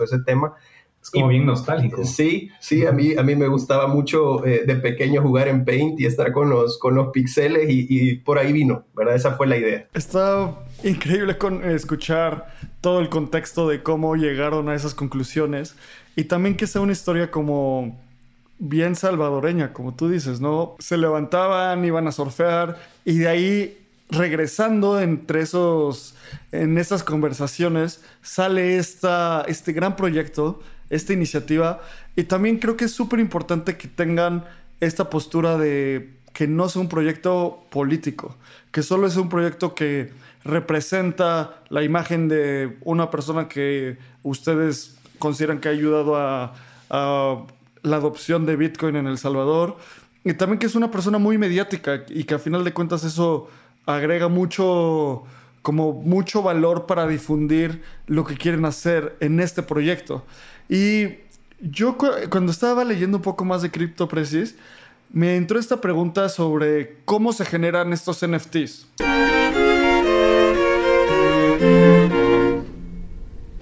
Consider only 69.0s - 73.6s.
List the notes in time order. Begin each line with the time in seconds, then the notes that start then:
69.00 A#3 C#4 A#4 G5
69.27 C4 D#4
69.52 C#4 F4 G#4 F5
69.82 A#4
70.02 A3 C5 D#5
70.54 A#3 A#4 C#5
70.81 C5
71.06 D#3 F#4 C#5
71.29 D#4
71.58 F3 C4 A4 C5
71.83 C#4
71.97 D#4
72.09 A#2 C#4 F4 A#4